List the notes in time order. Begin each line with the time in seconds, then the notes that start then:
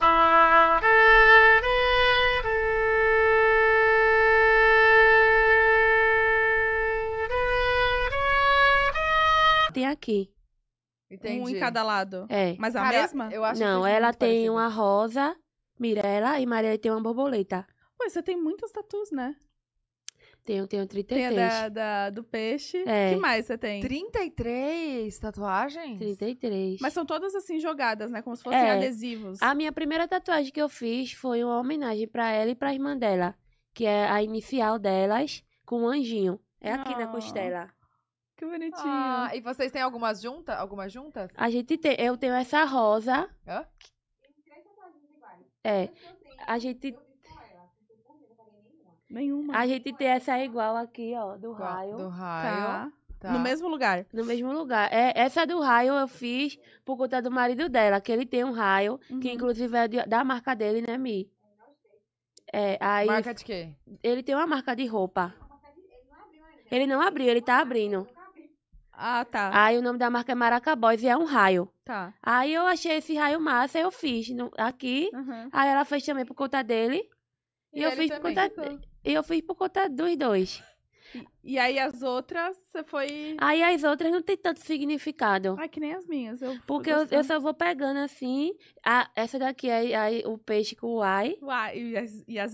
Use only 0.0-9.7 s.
0.00 E4
0.81 A4
1.61 B4
2.43 A4
7.29 B4
8.10 C#5
8.94 D#5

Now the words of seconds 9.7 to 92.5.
tem aqui. Entendi. Um em cada lado. É. Mas a Cara, mesma? Eu acho Não, ela tem parecidos. uma rosa, Mirella, e Marielle tem uma borboleta. Pô, você tem muitas tatus, né? Tenho, tenho Tem 33. a da, da- do peixe. É. que mais você tem? 33 tatuagens? 33. Mas são todas assim jogadas, né? Como se fossem É. adesivos. A minha primeira tatuagem que eu fiz foi uma homenagem pra ela e pra irmã dela, que é a inicial delas com um anjinho. É aqui na Ah. costela. Que bonitinho. Ah, e vocês têm algumas juntas? Algumas juntas? A gente tem, eu tenho essa rosa, Hã? Tem três tatuagens iguais. é, a gente eu fiz com ela. porque por mim, eu não paguei nenhuma. A gente tem essa igual aqui, ó, do Qual? raio, Do raio. Tá. Tá. No mesmo lugar. no mesmo lugar. É, essa do raio eu fiz por conta do marido dela, que ele tem um raio, que Uhum. inclusive é de- da marca dele, né, Mi? É, aí Marca de quê? ele tem uma marca de roupa. Ele não abriu ainda. Ele não abriu, ele tá abrindo. Ah, tá. Aí o nome da marca é Maracabóis e é um raio. Tá. Aí eu achei esse raio massa, eu fiz no- aqui. Uhum. Aí ela fez também por conta dele. E, eu ele fiz por conta. E eu fiz por conta dos dois. E aí as outras, você foi. Aí as outras não tem tanto significado. Ai, que nem as minhas. Eu Porque eu, eu só vou pegando assim. A, essa daqui é aí, o peixe com o ai. Uai, e as, e as